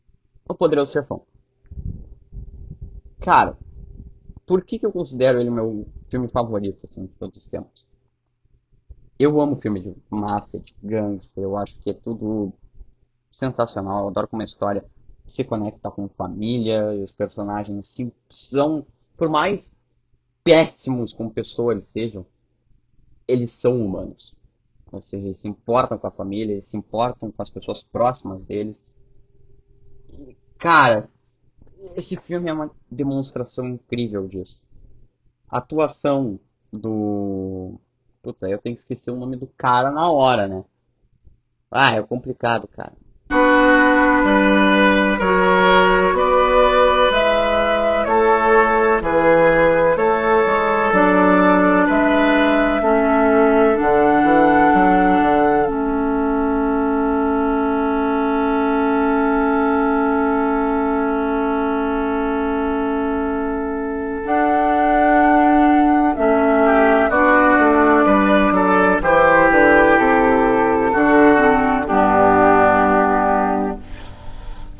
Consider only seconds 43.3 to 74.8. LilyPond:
<<
  \new Staff \with { instrumentName = "flute" } { \time 4/4 \tempo 4 = 63 b'2 cis''4 d''4 | e''4 cis''4 b'4 cis''4 | d''4 e''2 fis''4~ | fis''4 e''2.~ |
e''1~ | e''2 fis''2 | e''4 d''2 c''8 b'8 | a'2 g'2 | }
  \new Staff \with { instrumentName = "oboe" } { \time 4/4 fis'4 b'4 ais'4 b'4~ | b'4 a'4 gis'4 a'4~ | a'4 b'4 a'2~ | a'1~ |
a'1~ | a'1~ | a'8 g'8 fis'4 b'8 a'8 g'4~ | g'4 fis'4 d'2 | }
  \new Staff \with { instrumentName = "clarinet" } { \time 4/4 d'2 fis'2 | e'1 | d'2 cis'4 d'4~ | d'4 cis'2.~ |
cis'1~ | cis'2 d'2 | cis'4 d'2 e'4~ | e'4 d'8 c'8 b2 | }
  \new Staff \with { instrumentName = "bassoon" } { \time 4/4 b4 g4 fis4 b4 | gis4 a4 e4 a8 gis8 | fis4 gis4 a4 d8 e8 | fis8 d8 a2.~ |
a1~ | a2 d'2 | a4 b8 a8 g8 fis8 e8 d8 | c4 d4 g,2 | }
>>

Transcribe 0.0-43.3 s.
O Poderoso Chefão. Cara, por que, que eu considero ele meu filme favorito, assim, de todos os tempos? Eu amo filme de máfia, de gangster, eu acho que é tudo sensacional, eu adoro como a história se conecta com família, os personagens são, por mais péssimos como pessoas eles sejam, eles são humanos. Ou seja, eles se importam com a família, eles se importam com as pessoas próximas deles. E, cara, esse filme é uma demonstração incrível disso. A atuação do Putz, aí eu tenho que esquecer o nome do cara na hora, né? Ah, é complicado, cara.